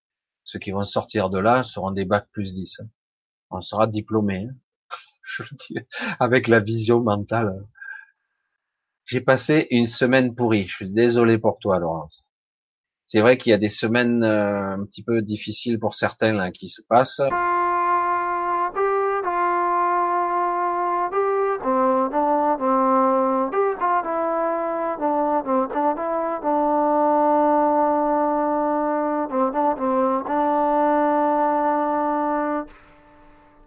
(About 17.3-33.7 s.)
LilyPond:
\new Staff \with { instrumentName = "trombone" } { \time 4/4 \tempo 4 = 125 f'2. g'4 | f'1 | g'4 c'4 d'4 c'4~ | c'4 g'8 f'8 e'2 |
d'4 c'8 d'8 e'4 d'4~ | d'1~ | d'4 c'8 d'8 c'4 d'4~ | d'1 | }